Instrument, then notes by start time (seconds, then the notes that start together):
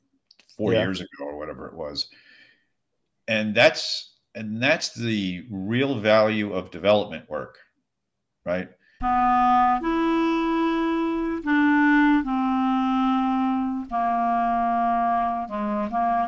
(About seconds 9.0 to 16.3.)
clarinet
9.01 B3
9.80 E4
11.43 D4
12.23 C4
13.90 A#3
15.48 G#3
15.90 A#3